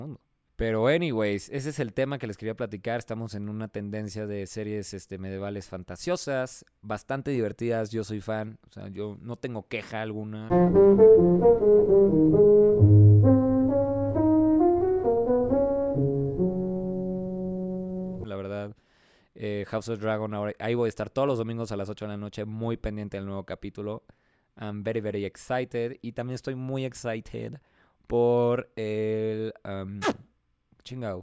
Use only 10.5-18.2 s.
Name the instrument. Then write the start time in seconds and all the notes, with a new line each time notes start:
tuba
10.50 F3
10.73 G3
10.97 A3
11.17 F3
11.41 A#3
11.60 G#3
11.87 G3
12.08 D#3
12.32 G#3
12.78 G#2
13.23 C4
13.68 C#4
14.14 D#4
14.59 F4
14.80 F#4
15.04 A#3
15.26 B3
15.49 C#4
15.94 C#3
16.37 F#3